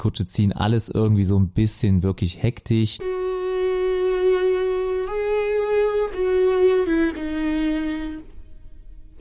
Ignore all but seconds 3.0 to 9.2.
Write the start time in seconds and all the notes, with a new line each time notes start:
3.00 F#4
5.06 G#4
6.13 F#4
6.86 E4
7.15 D#4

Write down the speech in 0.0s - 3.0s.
Kutsche ziehen, alles irgendwie so ein bisschen wirklich hektisch.